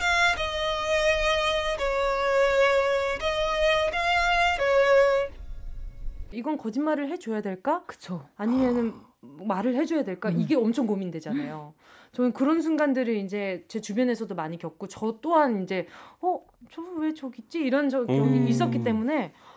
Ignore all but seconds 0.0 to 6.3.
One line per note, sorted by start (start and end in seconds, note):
0.00 0.35 F5
0.36 1.77 D#5
1.78 3.19 C#5
3.20 3.90 D#5
3.92 4.58 F5
4.58 5.29 C#5